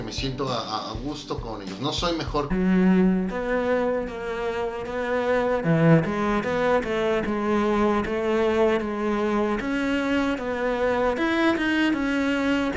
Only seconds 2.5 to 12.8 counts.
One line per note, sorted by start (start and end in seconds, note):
2.50 3.29 F#3
3.30 4.07 B3
4.07 4.85 A#3
4.85 5.64 B3
5.64 6.03 E3
6.05 6.43 G#3
6.43 6.82 B3
6.83 7.23 A3
7.25 8.04 G#3
8.05 8.80 A3
8.80 9.59 G#3
9.60 10.38 C#4
10.38 11.17 B3
11.17 11.56 E4
11.56 11.93 D#4
11.93 12.72 C#4